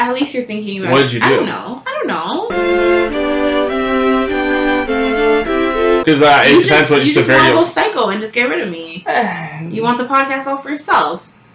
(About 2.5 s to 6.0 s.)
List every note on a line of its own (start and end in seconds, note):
2.50 3.12 A3
2.50 3.08 F4
2.50 3.10 C5
2.50 3.09 F5
3.08 3.71 B3
3.08 3.67 D4
3.08 4.86 G4
3.08 3.69 D5
3.67 4.26 C4
3.67 4.30 C4
3.67 4.27 E5
4.28 4.86 B3
4.28 4.85 D4
4.28 4.87 G5
4.85 5.45 A3
4.85 5.14 C4
4.85 5.45 A4
4.85 5.45 F5
5.15 5.44 D4
5.45 6.03 C4
5.45 5.74 E4
5.45 5.74 G4
5.45 6.03 E5
5.74 6.03 F4
5.74 6.03 A4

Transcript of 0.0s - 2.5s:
At least you're thinking about. What did you do? I do? don't know. I don't know.